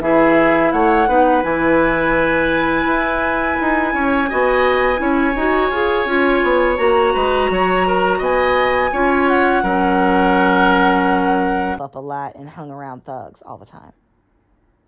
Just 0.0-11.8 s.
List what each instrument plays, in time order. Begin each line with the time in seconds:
0.00 bassoon E3, clarinet E4, oboe G#4, flute E5
0.71 bassoon A3, oboe C#5, flute F#5
1.07 bassoon B3, clarinet D#4, oboe B4
1.42 bassoon E3, clarinet E4, flute G#5
2.85 bassoon E4
3.61 bassoon D#4
3.93 bassoon C#4, oboe C#5
4.29 bassoon B3, clarinet F#4, oboe D#5
4.96 bassoon C#4, clarinet E4, oboe C#5
5.35 bassoon D#4, clarinet F#4
5.70 bassoon F4, clarinet G#4
6.05 bassoon C#4, clarinet F4
6.43 bassoon B3
6.76 bassoon A#3, clarinet F#4, flute A#5
7.14 bassoon G#3, oboe B4
7.50 bassoon F#3, oboe C#5
7.87 oboe A#4
8.18 bassoon B3, oboe D#5, flute G#5
8.92 bassoon C#4, clarinet F4, oboe C#5
9.27 flute F#5
9.62 bassoon F#3, clarinet C#4, oboe A#4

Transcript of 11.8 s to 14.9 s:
up a lot and hung around thugs all the time.